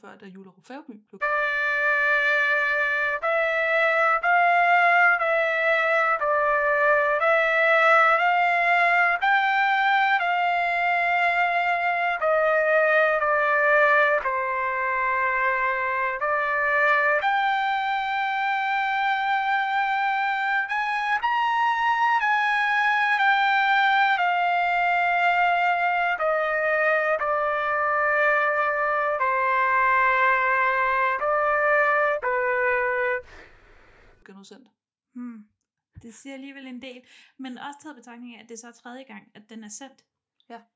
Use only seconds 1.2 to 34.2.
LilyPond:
\new Staff \with { instrumentName = "trumpet" } { \time 4/4 \tempo 4 = 60 d''2 e''4 f''4 | e''4 d''4 e''4 f''4 | g''4 f''2 dis''4 | d''4 c''2 d''4 |
g''2.~ g''8 gis''8 | ais''4 gis''4 g''4 f''4~ | f''4 dis''4 d''2 | c''2 d''4 b'4 | }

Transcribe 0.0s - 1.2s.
før, da Julerup Færgeby blev